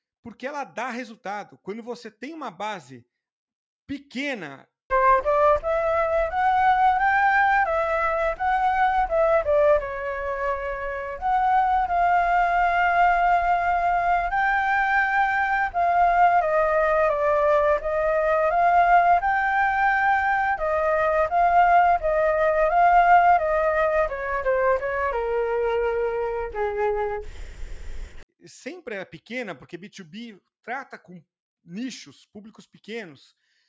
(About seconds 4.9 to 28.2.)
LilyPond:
\new Staff \with { instrumentName = "flute" } { \time 4/4 \tempo 4 = 86 c''8 d''8 e''4 fis''4 g''4 | e''4 fis''4 e''8 d''8 cis''4~ | cis''4 fis''4 f''2~ | f''4. g''2 f''8~ |
f''8 dis''4 d''4 dis''4 f''8~ | f''8 g''2 dis''4 f''8~ | f''8 dis''4 f''4 dis''4 cis''8 | c''8 cis''8 ais'2 gis'4 | }